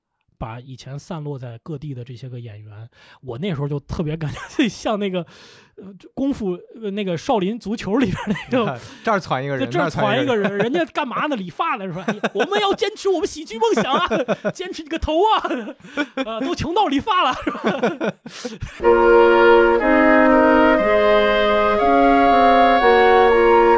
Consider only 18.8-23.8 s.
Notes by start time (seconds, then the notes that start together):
18.80 A#3 F4 A#4 C#5
19.79 C4 D#4 G#4 D#5
20.31 A#4
20.77 G#3 G#4 C5
21.78 C#4 C#5 F5
22.30 C4
22.79 A#3 F#4 F#5
23.30 F4 A#5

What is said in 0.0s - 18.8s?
把以前散落在各地的这些个演员，我那时候就特别感觉自己像那个，呃，功夫呃那个少林足球里边那个 这儿传一个人，这儿那传一个人，人，家干嘛呢？理发呢是吧？哎我们要坚持我们喜剧梦想啊，坚持你个头啊！呃，都穷到理发了是吧？